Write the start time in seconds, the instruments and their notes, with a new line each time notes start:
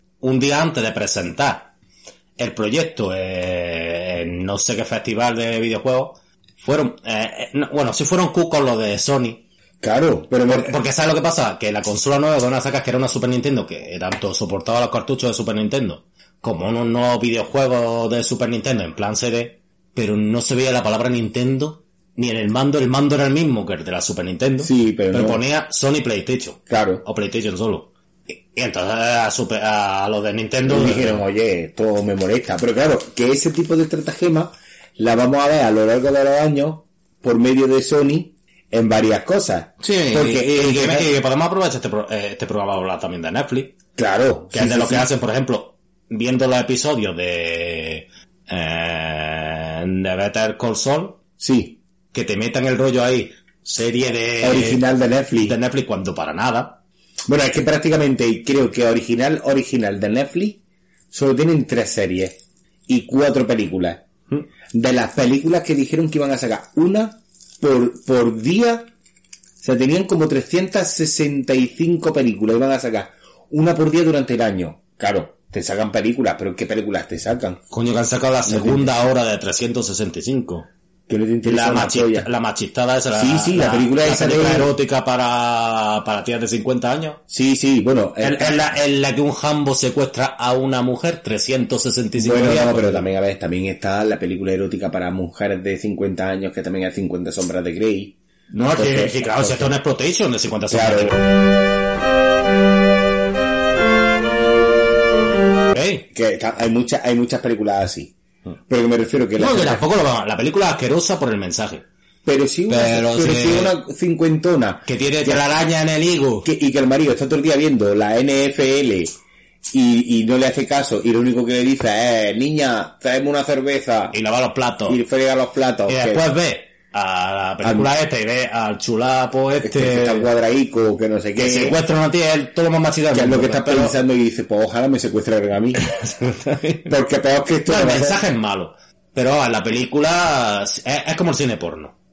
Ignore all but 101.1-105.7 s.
101.10 double bass G3, cello G4, clarinet B4, violin D5
101.99 double bass C4, clarinet C5, violin D#5
102.42 double bass G3, clarinet B4, violin D5
103.32 double bass C4, clarinet C5, violin D#5
103.75 double bass A3, cello F4, violin F5
104.20 double bass A#3, clarinet A#4, violin D5
105.10 double bass A3
105.31 double bass G3, cello G4
105.53 violin D#5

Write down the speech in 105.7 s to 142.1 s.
Grey. que hay muchas, hay muchas películas así. Pero que me refiero que la No, que tampoco lo va- La película es asquerosa por el mensaje. Pero si una, pero pero sí. una cincuentona, Que tiene telaraña en el higo. que, y que el marido está todo el día viendo la NFL y, y no le hace caso, y lo único que le dice es, niña, traeme una cerveza Y lava los platos. y frega los platos. Y que- después ve a la película esta y ve al chulapo que, este. que está cuadraico, que no sé qué. que secuestra una tía, es todo lo más machista que es lo que está pero- pensando y dice, pues ojalá me secuestren a mí. Porque peor que esto No, el mensaje es malo. Pero ah, la película es, es como el cine porno.